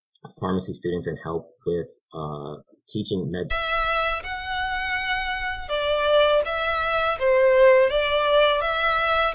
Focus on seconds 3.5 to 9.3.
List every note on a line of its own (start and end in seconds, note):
3.50 4.23 E5
4.23 5.68 F#5
5.68 6.41 D5
6.45 7.18 E5
7.19 7.89 C5
7.89 8.61 D5
8.61 9.34 E5